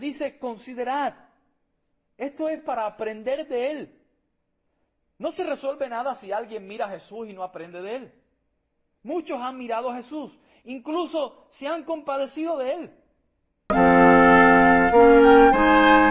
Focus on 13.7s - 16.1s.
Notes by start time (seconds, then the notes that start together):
13.70 F3 C4 A4 F5
14.91 A#3 C#4 A#4
15.22 G5
15.51 G#3 D#4 C5 G#5